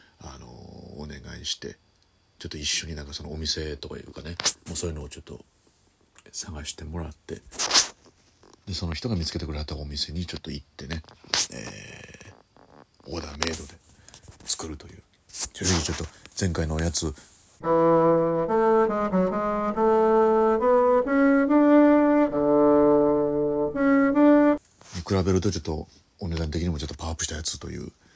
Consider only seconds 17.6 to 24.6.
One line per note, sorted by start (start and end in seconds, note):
17.63 18.47 E3
18.47 18.88 A3
18.88 19.09 G#3
19.11 19.30 F#3
19.30 19.73 G#3
19.75 20.59 A3
20.59 21.02 B3
21.05 21.47 C#4
21.47 22.30 D4
22.30 23.69 D3
23.73 24.13 C#4
24.13 24.56 D4